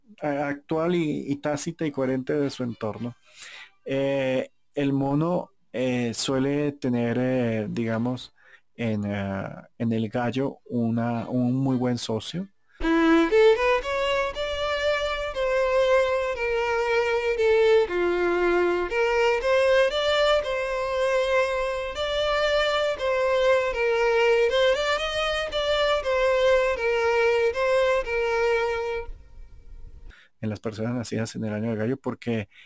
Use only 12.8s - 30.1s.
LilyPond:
\new Staff \with { instrumentName = "violin" } { \time 4/4 \tempo 4 = 118 e'4 a'8 b'8 cis''4 d''4~ | d''4 c''2 ais'4~ | ais'4 a'4 f'2 | ais'4 c''4 d''4 c''4~ |
c''2 d''2 | c''4. ais'4. c''8 d''8 | dis''4 d''4 c''4. ais'8~ | ais'4 c''4 ais'2 | }